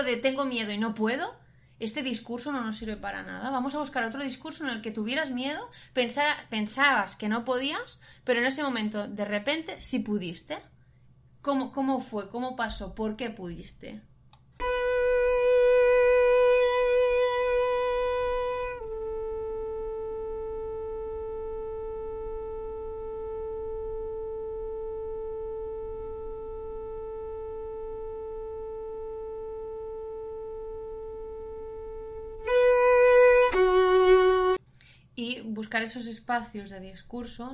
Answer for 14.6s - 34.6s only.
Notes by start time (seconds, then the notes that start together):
14.60 B4
18.79 A4
32.47 B4
33.53 F#4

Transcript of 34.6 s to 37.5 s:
Y buscar esos espacios de discurso